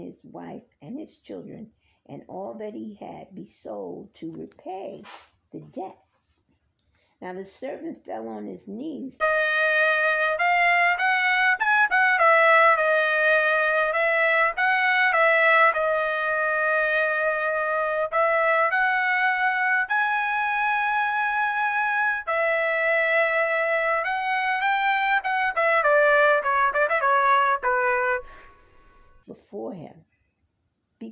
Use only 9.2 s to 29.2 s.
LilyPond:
\new Staff \with { instrumentName = "trumpet" } { \time 4/4 \tempo 4 = 101 dis''2 f''4 fis''4 | gis''8 fis''8 e''4 dis''2 | e''4 fis''4 e''4 dis''4~ | dis''2. e''4 |
fis''2 gis''2~ | gis''2 e''2~ | e''4 fis''4 g''4 fis''8 e''8 | d''4 cis''8 d''16 e''16 cis''4 b'4 | }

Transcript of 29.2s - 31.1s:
before him. Be